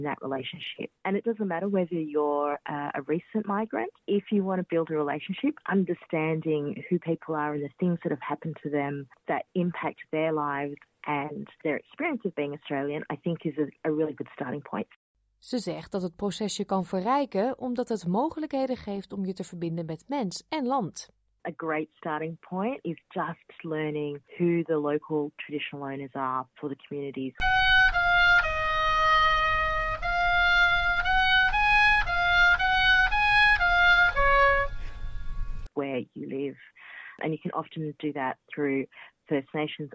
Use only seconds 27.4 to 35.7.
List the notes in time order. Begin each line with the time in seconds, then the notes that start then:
27.40 F#5
27.92 F5
28.42 D#5
30.01 F5
31.03 F#5
31.52 G#5
32.06 F5
32.58 F#5
33.11 G#5
33.59 F5
34.15 C#5